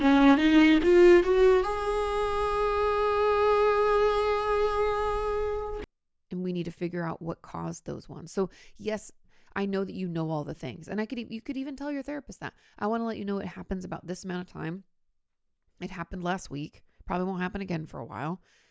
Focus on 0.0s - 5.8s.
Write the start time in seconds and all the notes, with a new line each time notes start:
0.00 C#4
0.37 D#4
0.83 F4
1.23 F#4
1.63 G#4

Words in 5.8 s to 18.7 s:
And we need to figure out what caused those ones. So, yes, I know that you know all the things. And I could you could even tell your therapist that. I want to let you know it happens about this amount of time. It happened last week. Probably won't happen again for a while.